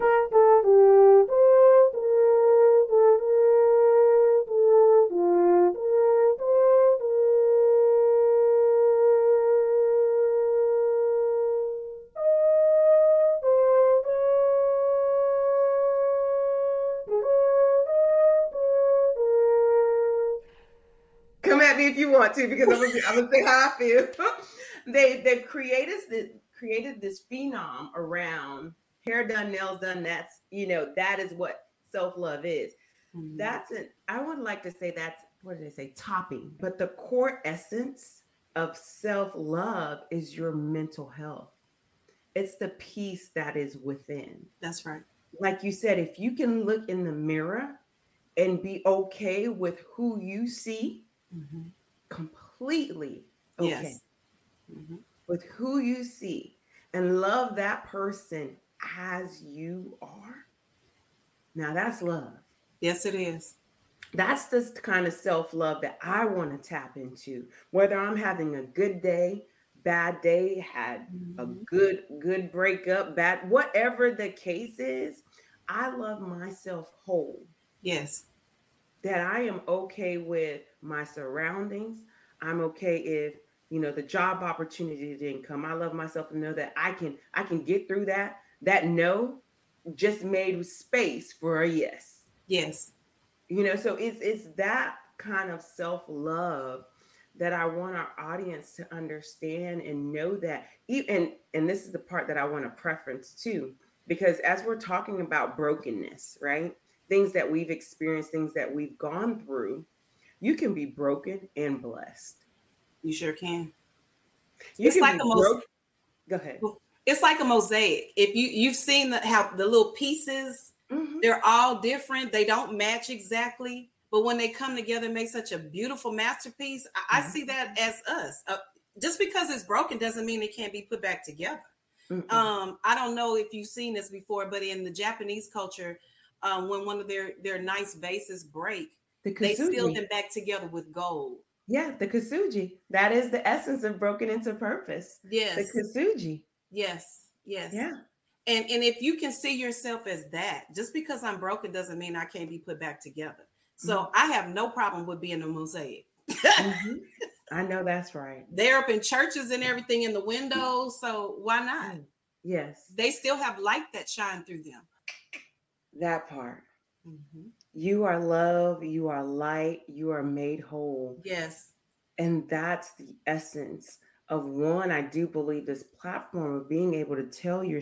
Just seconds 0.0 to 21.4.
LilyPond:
\new Staff \with { instrumentName = "horn" } { \time 4/4 \tempo 4 = 94 ais'8 a'8 g'4 c''4 ais'4~ | ais'8 a'8 ais'2 a'4 | f'4 ais'4 c''4 ais'4~ | ais'1~ |
ais'2. dis''4~ | dis''4 c''4 cis''2~ | cis''2~ cis''8. gis'16 cis''4 | dis''4 cis''4 ais'2 | }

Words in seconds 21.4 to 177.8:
come at me if you want to because I'm gonna, I'm gonna say how I feel. they they've created this created this phenom around hair done, nails done. That's, you know, that is what self love is. Mm-hmm. That's an, I would like to say that's, what did I say? Topping. But the core essence of self love is your mental health. it's the peace that is within. That's right. Like you said, if you can look in the mirror and be okay with who you see, mm-hmm. completely okay yes. mm-hmm. with who you see, and love that person as you are. Now that's love. Yes, it is. That's the kind of self love that I want to tap into. Whether I'm having a good day, bad day, had mm-hmm. a good good breakup, bad whatever the case is, I love myself whole. Yes. That I am okay with my surroundings. I'm okay if you know the job opportunity didn't come. I love myself to know that I can I can get through that. That no just made space for a yes. Yes. You know, so it's it's that kind of self-love that I want our audience to understand and know that even and this is the part that I want to preference too because as we're talking about brokenness, right? Things that we've experienced, things that we've gone through, you can be broken and blessed. You sure can. You it's can like a mosaic. Go ahead. It's like a mosaic. If you you've seen the, how the little pieces, mm-hmm. they're all different. They don't match exactly, but when they come together, make such a beautiful masterpiece. I, mm-hmm. I see that as us. Uh, just because it's broken doesn't mean it can't be put back together. Mm-hmm. Um, I don't know if you've seen this before, but in the Japanese culture, um, when one of their their nice vases break, the they seal them back together with gold. Yeah, the kintsugi That is the essence of broken into purpose. Yes. The kintsugi Yes. Yes. Yeah. And and if you can see yourself as that, just because I'm broken doesn't mean I can't be put back together. So mm-hmm. I have no problem with being a mosaic. mm-hmm. I know that's right. They're up in churches and everything in the windows. So why not? Mm. Yes. They still have light that shine through them. That part. Mm-hmm. You are love, you are light, you are made whole. Yes. And that's the essence of one, I do believe this platform of being able to tell your